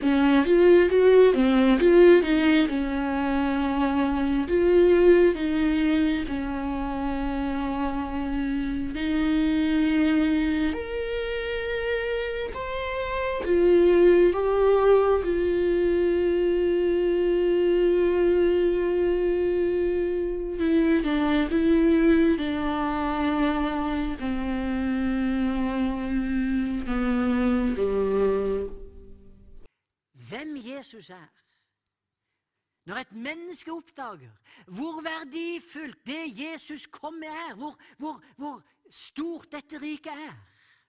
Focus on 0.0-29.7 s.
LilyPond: \new Staff \with { instrumentName = "viola" } { \time 4/4 \tempo 4 = 67 cis'8 f'8 fis'8 c'8 f'8 dis'8 cis'4~ | cis'4 f'4 dis'4 cis'4~ | cis'2 dis'2 | ais'2 c''4 f'4 |
g'4 f'2.~ | f'2. e'8 d'8 | e'4 d'2 c'4~ | c'2 b4 g4 | }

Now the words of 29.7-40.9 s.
hvem Jesus er, når et menneske oppdager hvor verdifullt det Jesus kom med, er, hvor, hvor, hvor stort dette riket er